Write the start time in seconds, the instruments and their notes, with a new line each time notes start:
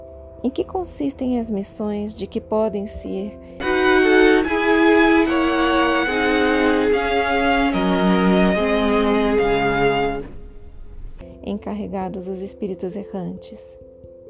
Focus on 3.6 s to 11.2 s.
3.60 cello D#4, viola F#4, violin B4 F#5
4.03 violin A4
4.43 viola E4, cello E4, violin G#4 G#5
5.25 cello A#3, violin C#5 F#5
6.05 cello C4, viola D#4, violin G#4
6.92 viola C#4, cello C#4, violin F5
7.72 cello F#3, violin A#4 D#5
8.54 cello G#3, viola C4, violin G#4
9.37 cello C#3, viola G#3, violin F5